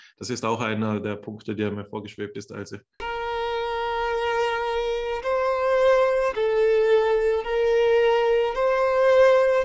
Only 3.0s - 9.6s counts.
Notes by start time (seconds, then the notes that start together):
3.00 A#4
5.22 C5
6.34 A4
7.43 A#4
8.55 C5